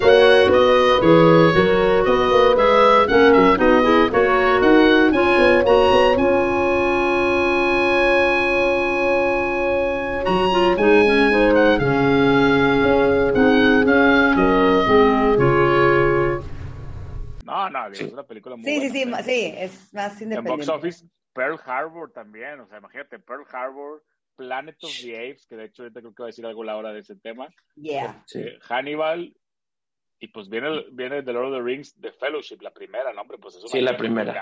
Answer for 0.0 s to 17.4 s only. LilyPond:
<<
  \new Staff \with { instrumentName = "oboe" } { \time 4/4 \tempo 4 = 117 fis''4 dis''4 cis''2 | dis''4 e''4 fis''8 e''8 dis''4 | cis''4 fis''4 gis''4 ais''4 | gis''1~ |
gis''1 | ais''4 gis''4. fis''8 f''4~ | f''2 fis''4 f''4 | dis''2 cis''2 | }
  \new Staff \with { instrumentName = "horn" } { \time 4/4 cis''4 b'2 ais'4 | b'2 ais'4 fis'8 gis'8 | ais'2 cis''2~ | cis''1~ |
cis''1~ | cis''2 c''4 gis'4~ | gis'1 | ais'4 gis'2. | }
  \new Staff \with { instrumentName = "clarinet" } { \time 4/4 fis'2 gis'4 fis'4~ | fis'4 gis'4 cis'4 dis'8 e'8 | fis'2 f'4 fis'4 | f'1~ |
f'1 | fis'8 f'8 dis'8 cis'8 dis'4 cis'4~ | cis'2 dis'4 cis'4~ | cis'4 c'4 f'2 | }
  \new Staff \with { instrumentName = "tuba" } { \time 4/4 ais4 b4 e4 fis4 | b8 ais8 gis4 ais8 fis8 b4 | ais4 dis'4 cis'8 b8 ais8 b8 | cis'1~ |
cis'1 | fis4 gis2 cis4~ | cis4 cis'4 c'4 cis'4 | fis4 gis4 cis2 | }
>>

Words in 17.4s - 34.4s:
No, no, Sí. es una película muy Sí, sí, sí, buena. ma- sí, es más En Box independiente. Office, Pearl Harbor también, o sea, imagínate, Pearl Harbor, Planet of the Apes, que de hecho ahorita creo que va a decir algo Laura de ese tema, Yeah. Sí. eh, Hannibal, y pues viene, viene The Lord of the Rings, The Fellowship, la primera, ¿no? Hombre, pues es una Sí, la primera.